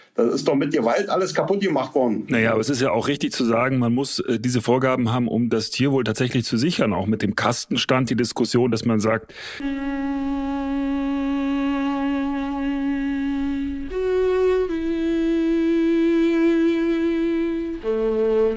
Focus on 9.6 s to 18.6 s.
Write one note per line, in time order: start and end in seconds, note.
9.60 13.89 C#4
13.90 14.68 F#4
14.69 17.80 E4
17.83 18.56 A3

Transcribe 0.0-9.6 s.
das ist doch mit Gewalt alles kaputt gemacht worden. Naja, aber es ist ja auch richtig zu sagen, man muss äh, diese Vorgaben haben, um das Tierwohl tatsächlich zu sichern. Auch mit dem Kastenstand die Diskussion, dass man sagt,